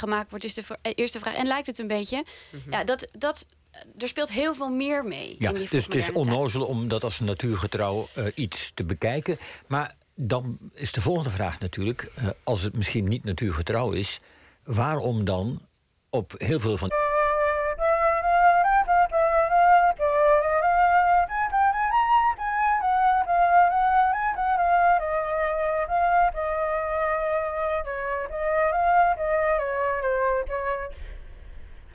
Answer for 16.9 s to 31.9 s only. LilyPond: \new Staff \with { instrumentName = "flute" } { \time 4/4 \tempo 4 = 137 d''2 e''4 f''4 | g''8 f''8 e''4 f''4 d''4 | dis''8 f''4. gis''8 g''8 gis''8 ais''8~ | ais''8 gis''4 fis''4 f''4 fis''8~ |
fis''8 gis''8 fis''8 f''4 dis''4.~ | dis''8 f''4 dis''2~ dis''8~ | dis''4 cis''4 dis''4 f''4 | dis''4 cis''4 c''4 cis''4 | }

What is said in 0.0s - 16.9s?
gemaakt wordt, is de eerste vraag: en lijkt het een beetje? Mm -hmm. Ja, dat. dat er speelt heel veel meer mee. Ja, dus het is onnozel om dat als natuurgetrouw iets te bekijken. Maar dan is de volgende vraag natuurlijk... Uh, als het misschien niet natuurgetrouw is... waarom dan op heel veel van